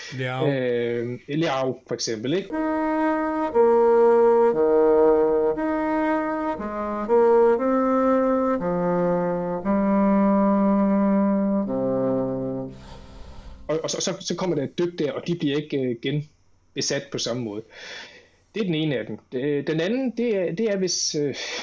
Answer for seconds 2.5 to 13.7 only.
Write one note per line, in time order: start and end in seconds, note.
2.50 3.52 D#4
3.53 4.53 A#3
4.53 5.55 D#3
5.55 6.57 D#4
6.59 7.07 G#3
7.07 7.57 A#3
7.57 8.59 C4
8.59 9.61 F3
9.64 11.65 G3
11.65 12.67 C3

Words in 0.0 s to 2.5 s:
Leao, øh, Leao for eksempel, ikke?